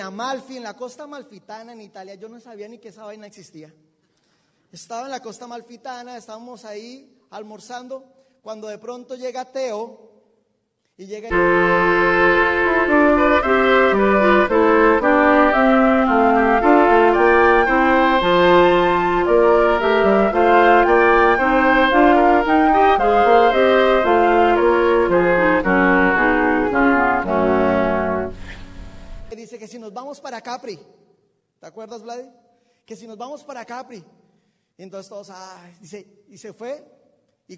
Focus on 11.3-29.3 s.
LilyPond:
<<
  \new Staff \with { instrumentName = "flute" } { \time 4/4 \tempo 4 = 113 c''2. d''4 | e''4 d''4 c''4 d''4 | e''4 f''2 g''4~ | g''4 a''2 d''4 |
e''4 f''4 g''2 | f''4 g''4 f''4 dis''4 | f''4 cis''4 c''4 ais'4 | gis'2 fis'2 | }
  \new Staff \with { instrumentName = "oboe" } { \time 4/4 a'2.~ a'8 b'8 | c''4 b'4 a'4 g'4~ | g'4 f'8 g'8 a'4 d''4 | c''2. ais'4~ |
ais'4 c''4 d''4 c''4~ | c''8 ais'4 dis''8 c''2~ | c''4 ais'4 gis'4 fis'4~ | fis'4 f'4 cis'2 | }
  \new Staff \with { instrumentName = "clarinet" } { \time 4/4 f'1 | g'4. f'8 e'4 d'4 | c'2 f'2 | e'4 f'2. |
g'4 f'2 dis'4 | f'4 dis'8 g'8 gis'4 g'4 | f'2~ f'8 dis'8 cis'4 | dis'4 cis'8 b8 a2 | }
  \new Staff \with { instrumentName = "bassoon" } { \time 4/4 f2 f'8 e'8 d'4 | c'4 g4 a4 b4 | c'4 a4 d'8 a8 ais4 | c'4 f2 ais4 |
a8 g8 a4 ais4 c'4 | d'4 dis'4 gis8 ais8 c'4 | a4 ais4 f4 fis4 | b,4 cis4 fis,2 | }
>>